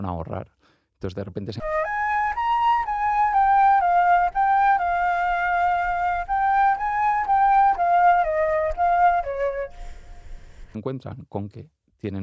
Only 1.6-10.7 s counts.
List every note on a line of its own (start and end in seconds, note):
1.60 1.84 D#5
1.84 2.33 G#5
2.35 2.85 A#5
2.85 3.33 G#5
3.33 3.80 G5
3.80 4.29 F5
4.34 4.78 G5
4.78 6.25 F5
6.27 6.76 G5
6.77 7.26 G#5
7.26 7.76 G5
7.76 8.23 F5
8.23 8.73 D#5
8.76 9.23 F5
9.23 9.72 C#5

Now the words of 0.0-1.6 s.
ahorrar. Entonces, de repente se